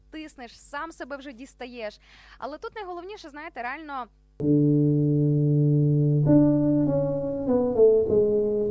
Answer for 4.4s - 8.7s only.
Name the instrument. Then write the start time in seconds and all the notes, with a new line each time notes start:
tuba
4.40 D3
6.26 D4
6.86 C#4
7.47 B3
7.75 A3
8.08 G#3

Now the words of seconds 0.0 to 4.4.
тиснеш, сам себе вже дістаєш. Але тут найголовніше, знаєте, реально.